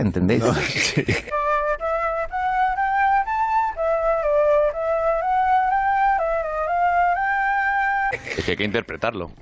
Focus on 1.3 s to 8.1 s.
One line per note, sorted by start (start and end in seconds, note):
1.30 1.78 D5
1.79 2.28 E5
2.30 2.76 F#5
2.76 3.24 G5
3.25 3.74 A5
3.75 4.22 E5
4.22 4.71 D5
4.72 5.21 E5
5.21 5.70 F#5
5.70 6.18 G5
6.18 6.42 E5
6.42 6.67 D#5
6.67 7.14 F5
7.14 8.11 G5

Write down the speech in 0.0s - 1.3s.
¿entendéis? Sí.